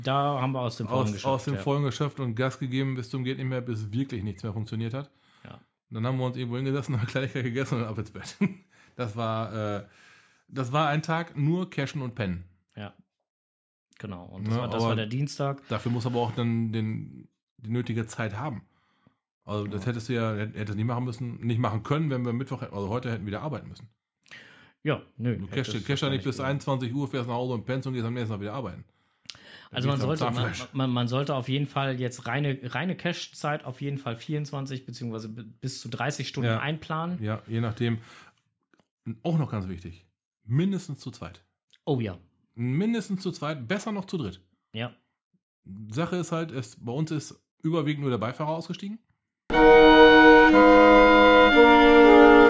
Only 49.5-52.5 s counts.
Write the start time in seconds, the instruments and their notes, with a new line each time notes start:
49.50 bassoon D#3, viola D#4, saxophone A#4, oboe F#5
50.51 bassoon G#3, saxophone B4, oboe F5
51.51 bassoon A#3, viola D4, saxophone A#4
52.01 saxophone G#4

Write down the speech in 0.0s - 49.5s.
Da haben wir aus dem Vollen aus, geschöpft. Aus dem ja. Vollen geschöpft und Gas gegeben bis zum Geht nicht mehr, bis wirklich nichts mehr funktioniert hat. Ja. Und dann haben wir uns irgendwo hingesessen, haben Kleinigkeit gegessen und ab ins Bett. Das war, äh, das war ein Tag nur Cashen und Pennen. Ja. Genau, und das, ja, war, das war der Dienstag. Dafür muss aber auch dann den, die nötige Zeit haben. Also das ja. hättest du ja, hättest nicht machen müssen, nicht machen können, wenn wir Mittwoch, also heute hätten wieder arbeiten müssen. Ja, nö. Du cashst cash ja nicht bis 21 Uhr, fährst nach Hause und pennst und gehst am nächsten Tag wieder arbeiten. Also man sollte, man, man, man, sollte auf jeden Fall jetzt reine, reine Cash-Zeit auf jeden Fall 24 beziehungsweise bis zu 30 Stunden ja. einplanen. Ja, je nachdem. Auch noch ganz wichtig. Mindestens zu zweit. Oh ja. Mindestens zu zweit, besser noch zu dritt. Ja. Sache ist halt, es, bei uns ist überwiegend nur der Beifahrer ausgestiegen.